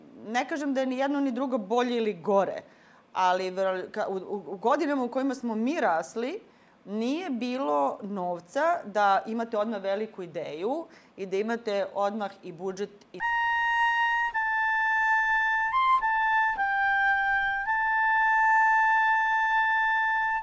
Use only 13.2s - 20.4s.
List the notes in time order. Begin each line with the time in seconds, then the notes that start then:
13.20 A#5
14.33 A5
15.72 C6
16.00 A5
16.56 G5
17.65 A5